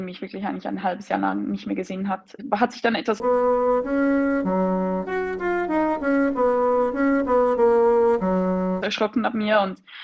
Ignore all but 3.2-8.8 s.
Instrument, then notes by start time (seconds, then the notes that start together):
bassoon
3.20 B3
3.83 C#4
4.44 F#3
5.06 F#4
5.39 F4
5.67 D#4
6.00 C#4
6.34 B3
6.92 C#4
7.26 B3
7.56 A#3
8.20 F#3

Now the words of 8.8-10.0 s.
erschrocken ab mir und